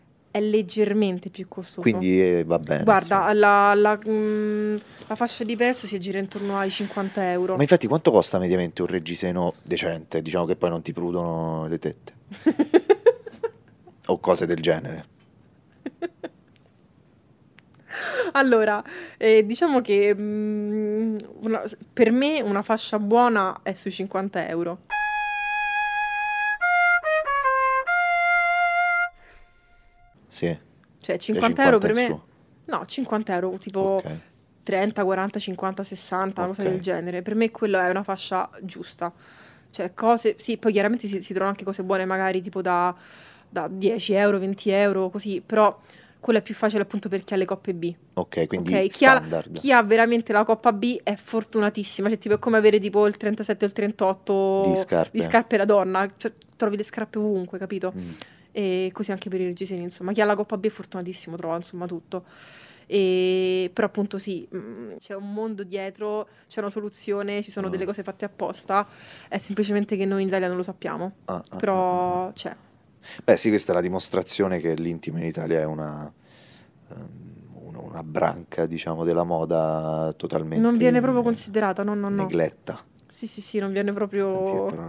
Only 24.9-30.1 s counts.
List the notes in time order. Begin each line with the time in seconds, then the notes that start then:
24.90 G#5
26.60 F5
27.03 D#5
27.25 C#5
27.43 C5
27.86 F5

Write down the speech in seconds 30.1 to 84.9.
Sì. Cioè Le 50 euro per me... su. No, 50 euro, tipo Ok. 30, 40, 50, 60, una cosa Ok. del genere. Per me quella è una fascia giusta. Cioè cose... Sì, poi chiaramente si, si trovano anche cose buone magari tipo da, da 10 euro, 20 euro, così. Però quella è più facile appunto per chi ha le coppe B. Ok, quindi Ok, chi ha, standard. chi ha veramente la coppa B è fortunatissima, cioè tipo è come avere tipo il 37 o il 38 Di scarpe. di scarpe da donna, cioè, trovi le scarpe ovunque, capito? Mm. E così anche per i reggiseni, insomma, chi ha la coppa B è fortunatissimo, trova insomma tutto. E, però appunto sì, mm, c'è un mondo dietro, c'è una soluzione, ci sono Ah. delle cose fatte apposta, è semplicemente che noi in Italia non lo sappiamo, Ah, ah, ah, però ah. c'è. Beh, sì, questa è la dimostrazione che l'intimo in Italia è una, ehm, una, branca, diciamo, della moda totalmente Non viene proprio considerata, no, no, no. negletta. Sì, sì, sì, non viene proprio...